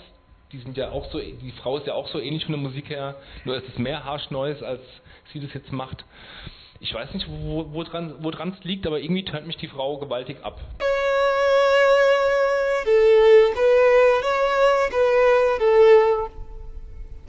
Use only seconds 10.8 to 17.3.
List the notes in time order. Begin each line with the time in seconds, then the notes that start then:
10.80 C#5
12.84 A4
13.55 B4
14.22 C#5
14.92 B4
15.59 A4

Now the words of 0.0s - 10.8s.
Die sind ja auch so, die Frau ist ja auch so ähnlich von der Musik her, nur ist es mehr Harsh Noise, als sie das jetzt macht. Ich weiß nicht, wo, wo dran wo es liegt, aber irgendwie tönt mich die Frau gewaltig ab.